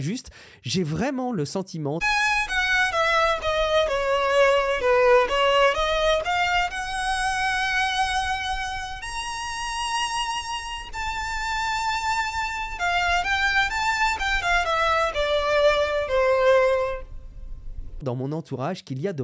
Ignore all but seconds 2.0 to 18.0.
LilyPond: \new Staff \with { instrumentName = "violin" } { \time 4/4 \tempo 4 = 128 gis''4 fis''4 e''4 dis''4 | cis''2 b'4 cis''4 | dis''4 f''4 fis''2~ | fis''2. ais''4~ |
ais''2. a''4~ | a''2. f''4 | g''4 a''4 g''8 f''8 e''4 | d''2 c''2 | }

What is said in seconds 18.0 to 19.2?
dans mon entourage qu'il y a de